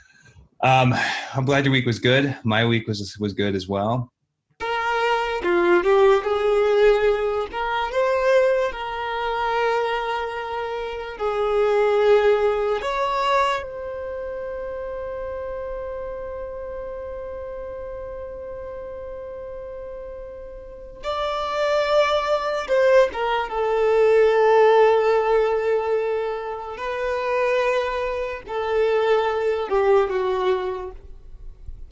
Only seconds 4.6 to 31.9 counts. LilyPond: \new Staff \with { instrumentName = "violin" } { \time 4/4 \tempo 4 = 73 ais'4 f'8 g'8 gis'4. ais'8 | c''4 ais'2. | gis'2 cis''4 c''4~ | c''1~ |
c''1 | d''2 c''8 ais'8 a'4~ | a'2. b'4~ | b'4 a'4. g'8 fis'4 | }